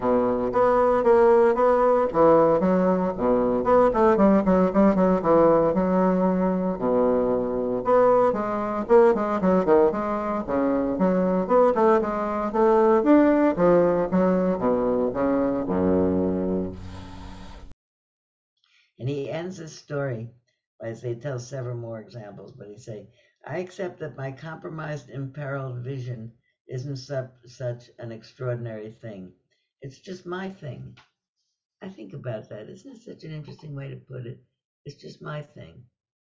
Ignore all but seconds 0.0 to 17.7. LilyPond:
\new Staff \with { instrumentName = "bassoon" } { \time 4/4 \tempo 4 = 115 b,4 b4 ais4 b4 | e4 fis4 b,4 b8 a8 | g8 fis8 g8 fis8 e4 fis4~ | fis4 b,2 b4 |
gis4 ais8 gis8 fis8 dis8 gis4 | cis4 fis4 b8 a8 gis4 | a4 d'4 f4 fis4 | b,4 cis4 fis,2 | }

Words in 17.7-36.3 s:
And he ends his story by say tell several more examples, but he say, I accept that my compromised, imperiled vision isn't such an extraordinary thing. It's just my thing. I think about that. Isn't it such an interesting way to put it? It's just my thing.